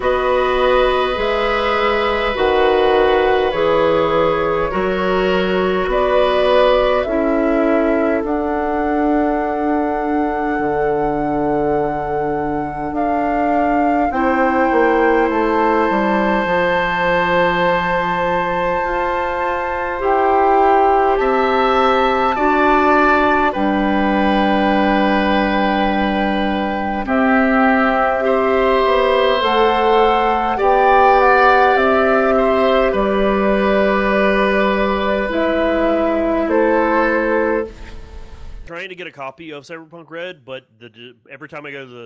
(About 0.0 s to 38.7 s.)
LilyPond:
<<
  \new Staff \with { instrumentName = "flute" } { \time 4/4 \tempo 4 = 51 dis''4 e''4 fis''4 cis''4~ | cis''4 d''4 e''4 fis''4~ | fis''2. f''4 | g''4 a''2.~ |
a''4 g''4 a''2 | g''2. e''4~ | e''4 fis''4 g''8 fis''8 e''4 | d''2 e''4 c''4 | }
  \new Staff \with { instrumentName = "oboe" } { \time 4/4 b'1 | ais'4 b'4 a'2~ | a'1 | c''1~ |
c''2 e''4 d''4 | b'2. g'4 | c''2 d''4. c''8 | b'2. a'4 | }
  \new Staff \with { instrumentName = "clarinet" } { \time 4/4 fis'4 gis'4 fis'4 gis'4 | fis'2 e'4 d'4~ | d'1 | e'2 f'2~ |
f'4 g'2 fis'4 | d'2. c'4 | g'4 a'4 g'2~ | g'2 e'2 | }
  \new Staff \with { instrumentName = "bassoon" } { \time 4/4 b4 gis4 dis4 e4 | fis4 b4 cis'4 d'4~ | d'4 d2 d'4 | c'8 ais8 a8 g8 f2 |
f'4 e'4 c'4 d'4 | g2. c'4~ | c'8 b8 a4 b4 c'4 | g2 gis4 a4 | }
>>